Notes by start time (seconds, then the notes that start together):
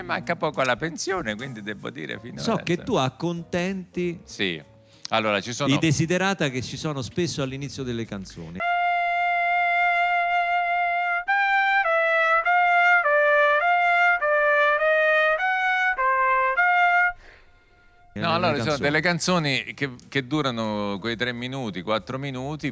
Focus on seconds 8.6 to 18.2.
8.60 F5
11.27 G5
11.84 E5
12.44 F5
13.04 D5
13.60 F5
14.20 D5
14.78 D#5
15.38 F#5
15.97 C5
16.56 F5